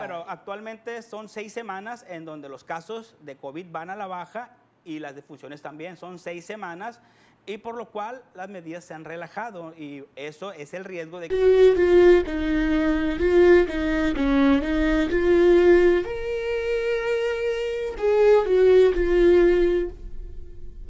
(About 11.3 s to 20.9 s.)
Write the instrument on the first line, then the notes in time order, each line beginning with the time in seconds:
viola
11.30 F#4
11.75 F4
12.26 D#4
13.19 F4
13.67 D#4
14.16 C#4
14.61 D#4
15.10 F4
16.04 A#4
17.98 G#4
18.45 F#4
18.94 F4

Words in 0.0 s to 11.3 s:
pero actualmente son seis semanas en donde los casos de COVID van a la baja y las defunciones también. Son seis semanas y por lo cual las medidas se han relajado y eso es el riesgo de